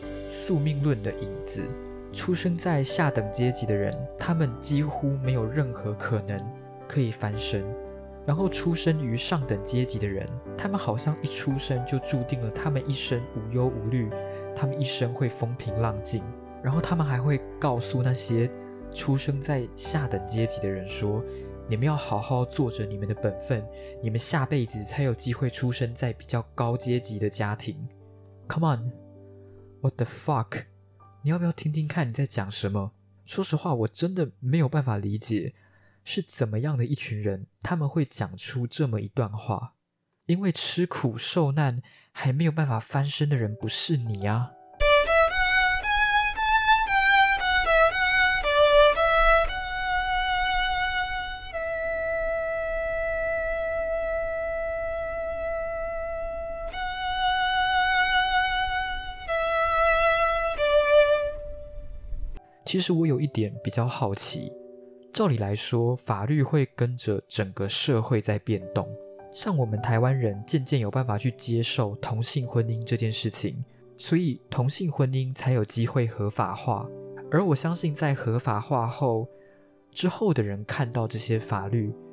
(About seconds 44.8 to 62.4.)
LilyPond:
\new Staff \with { instrumentName = "violin" } { \time 4/4 \tempo 4 = 116 d''8 e''8 fis''4 gis''4 a''4 | g''4 fis''8 e''8 fis''4 d''4 | e''4 fis''2.~ | fis''4 e''2.~ |
e''1~ | e''2. fis''4~ | fis''1 | e''2~ e''8 d''4. | }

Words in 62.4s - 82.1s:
其实我有一点比较好奇，照理来说，法律会跟着整个社会在变动，像我们台湾人渐渐有办法去接受同性婚姻这件事情，所以同性婚姻才有机会合法化。而我相信，在合法化后之后的人看到这些法律，